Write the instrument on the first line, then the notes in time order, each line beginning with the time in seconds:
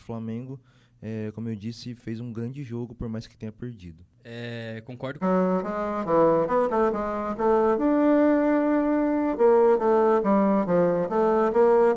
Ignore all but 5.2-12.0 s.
bassoon
5.21 F#3
5.63 G#3
6.05 E3
6.47 B3
6.70 A3
6.92 G#3
7.37 A3
7.77 D4
9.37 A#3
9.78 A3
10.23 G3
10.66 F3
11.09 A3
11.52 A#3